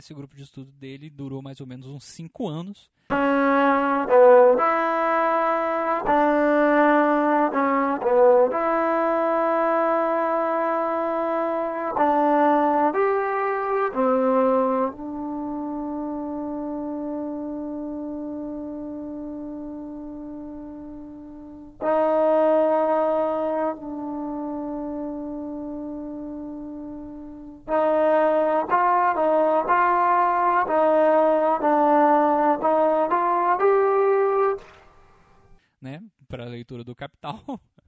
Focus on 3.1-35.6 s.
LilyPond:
\new Staff \with { instrumentName = "trombone" } { \time 4/4 \tempo 4 = 61 cis'4 b8 e'4. d'4~ | d'8 cis'8 b8 e'2~ e'8~ | e'4 d'4 g'4 c'4 | d'1~ |
d'2. dis'4~ | dis'4 d'2.~ | d'4 dis'4 f'8 dis'8 f'4 | dis'4 d'4 dis'8 f'8 g'4 | }